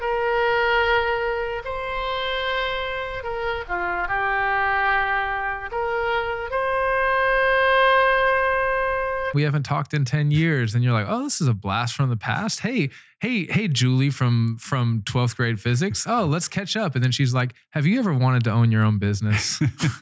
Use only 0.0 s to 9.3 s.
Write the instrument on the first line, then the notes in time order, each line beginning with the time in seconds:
oboe
0.00 A#4
1.64 C5
3.23 A#4
3.68 F4
4.07 G4
5.71 A#4
6.50 C5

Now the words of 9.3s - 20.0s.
We haven't talked in 10 years. And you're like, Oh, this is a blast from the past. Hey, hey, hey, Julie from from 12th grade physics. Oh, let's catch up. And then she's like, Have you ever wanted to own your own business?